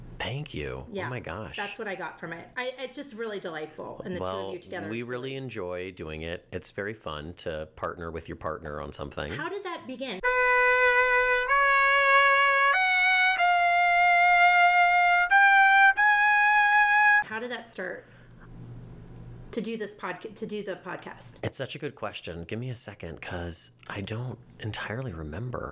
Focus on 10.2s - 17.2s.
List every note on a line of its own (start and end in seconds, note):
10.23 11.48 B4
11.48 12.73 C#5
12.73 13.37 F#5
13.38 15.29 F5
15.29 15.93 G5
15.96 17.22 G#5